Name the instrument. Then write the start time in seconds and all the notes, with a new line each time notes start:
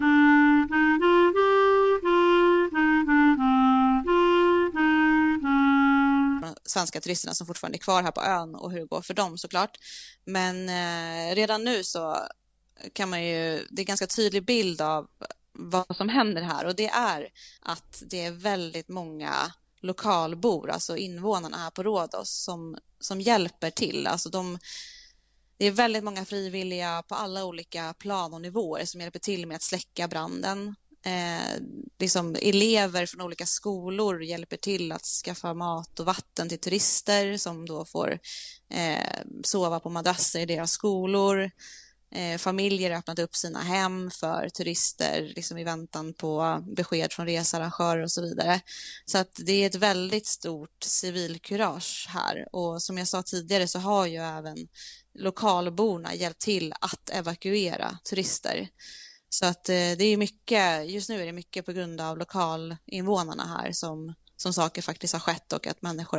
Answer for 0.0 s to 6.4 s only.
clarinet
0.00 D4
0.68 D#4
0.99 F4
1.33 G4
2.02 F4
2.71 D#4
3.04 D4
3.36 C4
4.04 F4
4.72 D#4
5.39 C#4